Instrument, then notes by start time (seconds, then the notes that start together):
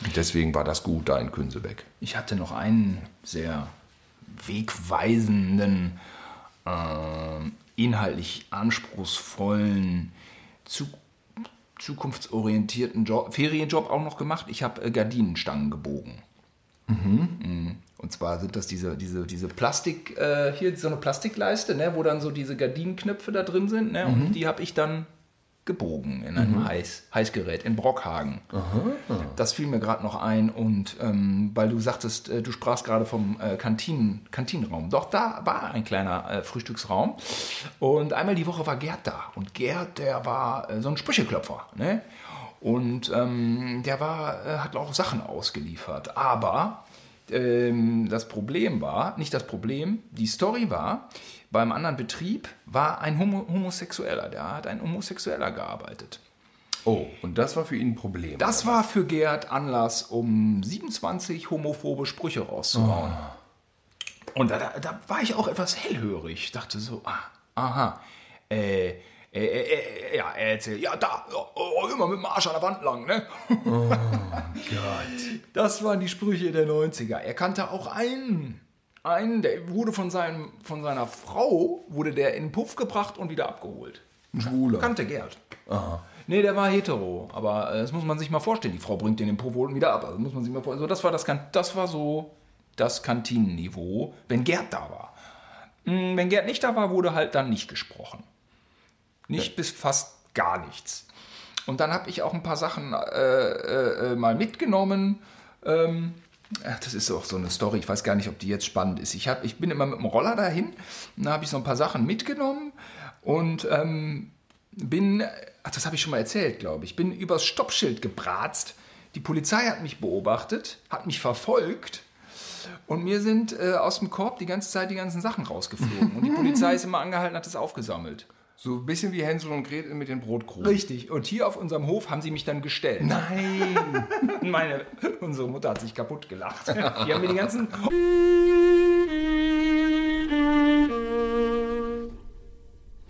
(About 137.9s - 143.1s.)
viola
137.90 F4
139.07 D#4
140.29 D4
140.89 A#3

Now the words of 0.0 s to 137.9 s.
Deswegen war das gut da in Künsebeck. Ich hatte noch einen sehr wegweisenden, äh, inhaltlich anspruchsvollen, zu, zukunftsorientierten Job, Ferienjob auch noch gemacht. Ich habe äh, Gardinenstangen gebogen. Mhm. Und zwar sind das diese, diese, diese Plastik, äh, hier so eine Plastikleiste, ne, wo dann so diese Gardinenknöpfe da drin sind. Ne, mhm. Und die habe ich dann gebogen in einem mhm. Heiß, Heißgerät in Brockhagen. Aha. Das fiel mir gerade noch ein. Und ähm, weil du sagtest, äh, du sprachst gerade vom äh, Kantinen, Kantinenraum. Doch, da war ein kleiner äh, Frühstücksraum. Und einmal die Woche war Gerd da. Und Gerd, der war äh, so ein Sprücheklopfer. Ne? Und ähm, der war, äh, hat auch Sachen ausgeliefert. Aber ähm, das Problem war, nicht das Problem, die Story war, beim anderen Betrieb war ein Homo Homosexueller, der hat ein Homosexueller gearbeitet. Oh, und das war für ihn ein Problem. Das war für Gerd Anlass, um 27 homophobe Sprüche rauszuhauen. Oh. Und da, da, da, war ich auch etwas hellhörig. Ich dachte so, ah, aha, äh, äh, äh, ja, er erzählt, ja, da, oh, immer mit dem Arsch an der Wand lang, ne? Oh Gott. Das waren die Sprüche der 90er. Er kannte auch einen. Einen, der wurde von, seinem, von seiner Frau, wurde der in den Puff gebracht und wieder abgeholt. Ein Schwuler. Kannte Gerd. Aha. Nee, der war hetero. Aber äh, das muss man sich mal vorstellen. Die Frau bringt den in den Puff und wieder ab. Also muss man sich mal vorstellen. Also das, war das, das war so das Kantinenniveau, wenn Gerd da war. Hm, wenn Gerd nicht da war, wurde halt dann nicht gesprochen. Nicht bis fast gar nichts. Und dann habe ich auch ein paar Sachen äh, äh, mal mitgenommen. Ähm, das ist auch so eine Story, ich weiß gar nicht, ob die jetzt spannend ist. Ich, hab, ich bin immer mit dem Roller dahin, da habe ich so ein paar Sachen mitgenommen und ähm, bin, ach, das habe ich schon mal erzählt, glaube ich, bin übers Stoppschild gebratzt. Die Polizei hat mich beobachtet, hat mich verfolgt und mir sind äh, aus dem Korb die ganze Zeit die ganzen Sachen rausgeflogen. Und die Polizei ist immer angehalten, hat es aufgesammelt. So ein bisschen wie Hänsel und Gretel mit den Brotkrumen. Richtig. Und hier auf unserem Hof haben sie mich dann gestellt. Nein! Meine, unsere Mutter hat sich kaputt gelacht. Die haben mir die ganzen,